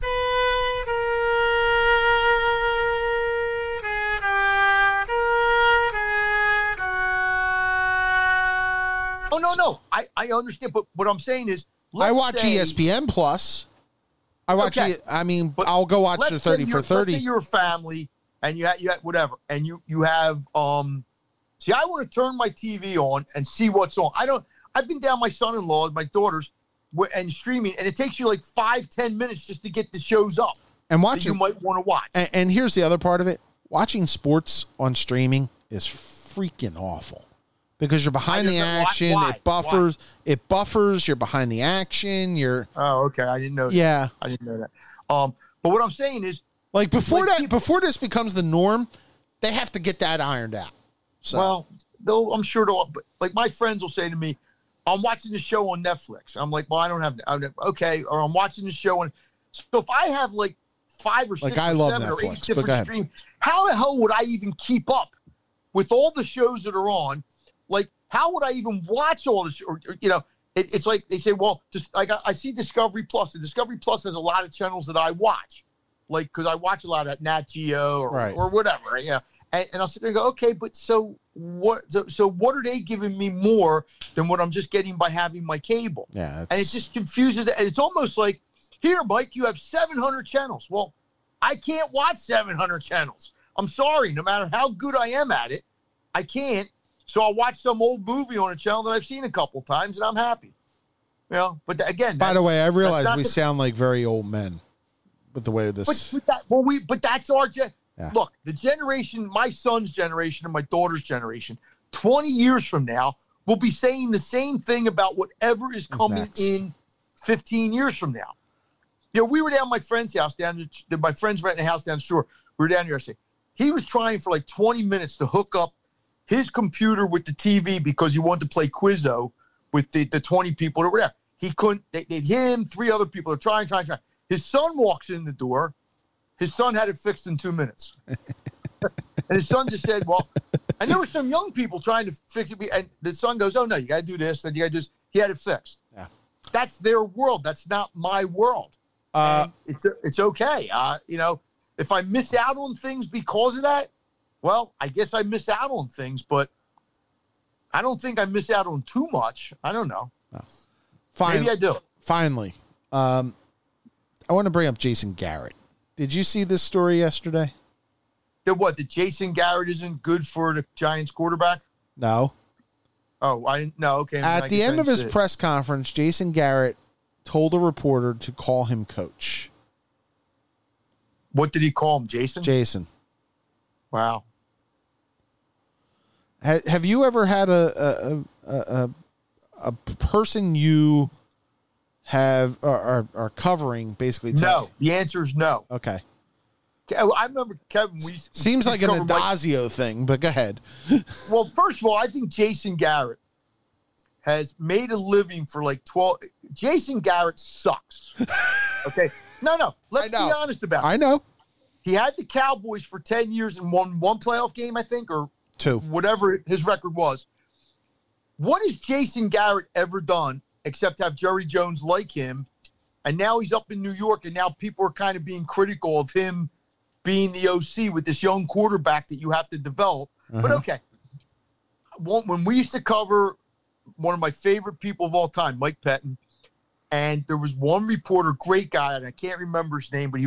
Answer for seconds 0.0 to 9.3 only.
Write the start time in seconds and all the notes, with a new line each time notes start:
0.02 B4
0.86 A#4
3.82 G#4
4.20 G4
5.07 A#4
5.92 G#4
6.77 F#4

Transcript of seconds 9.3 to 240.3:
Oh no, no. I I understand, but what I'm saying is, I watch say- ESPN Plus. I watch. Okay. E- I mean, But I'll go watch the thirty for Let's say thirty. you're a family and you have you have whatever, and you you have um. See, I want to turn my TV on and see what's on. I don't. I've been down my son-in-law, my daughters, and streaming, and it takes you like five, ten minutes just to get the shows up And that watching you might want to watch. And, and here's the other part of it: watching sports on streaming is freaking awful because you're behind the Why- why- action. why? It buffers. It buffers. You're behind the action. You're oh, okay. I didn't know. that. yeah. I didn't know that. Um, but what I'm saying is, Like before Like that, people- before this becomes the norm, they have to get that ironed out. So Well, they'll, I'm sure. But like my friends will say to me, "I'm watching the show on Netflix." I'm like, "Well, I don't have." I don't, okay, or I'm watching the show on. So if I have like five or six, Like, I or love seven or eight different streams, how the hell would I even keep up with all the shows that are on? Like, how would I even watch all the? Sh- or, or, you know, it, it's like they say, well, just like I, I see Discovery Plus. And Discovery Plus has a lot of channels that I watch, like because I watch a lot of Nat Geo or, Right. or whatever, you know. And, and I'll sit there and go, okay, but so what? So, so what are they giving me more than what I'm just getting by having my cable? Yeah, and it just confuses it. And it's almost like, here, Mike, you have 700 channels. Well, I can't watch 700 channels. I'm sorry. No matter how good I am at it, I can't. So I'll watch some old movie on a channel that I've seen a couple times, and I'm happy. You know, but again, By the way, I realize we the- sound like very old men with the way But, this. but that, well, we, but that's our gen. Yeah. Look, the generation, my son's generation and my daughter's generation, 20 years from now, will be saying the same thing about whatever is coming in 15 years from now. You know, we were down at my friend's house down. The, my friend's renting a house down the shore. We were down here. I say he was trying for like 20 minutes to hook up his computer with the TV because he wanted to play Quizzo with the, the 20 people that were there. He couldn't. They, they him, three other people are trying, trying, trying. His son walks in the door. His son had it fixed in two minutes. and his son just said, Well, I know some young people trying to fix it. And the son goes, Oh, no, you got to do this. And you got to do this. He had it fixed. Yeah. That's their world. That's not my world. Uh, it's, it's okay. Uh, you know, if I miss out on things because of that, well, I guess I miss out on things, but I don't think I miss out on too much. I don't know. fine, Maybe I do. finally, um, I want to bring up Jason Garrett. Did you see this story yesterday? That what? That Jason Garrett isn't good for the Giants quarterback? No. Oh, I know. Okay. then I At the end of his press conference, Jason Garrett told a reporter to call him coach. what did he call him? Jason. Jason, wow. ha- have you ever had a a, a, a, a person you have are, are, covering basically? No. The answer is no. Okay. Ke- oh, I remember Kevin. We Seems we like an Mike- thing, but go ahead. Well, first of all, I think Jason Garrett has made a living for like 12. Jason Garrett sucks. Okay. No, no. Let's be honest about it. I know. He had the Cowboys for 10 years and won one playoff game, I think, or Two. whatever his record was. What has Jason Garrett ever done except have Jerry Jones like him? And now he's up in New York, and now people are kind of being critical of him being the OC with this young quarterback that you have to develop. But Uh-huh. okay. When we used to cover one of my favorite people of all time, Mike Pettine, and there was one reporter, great guy, and I can't remember his name, but he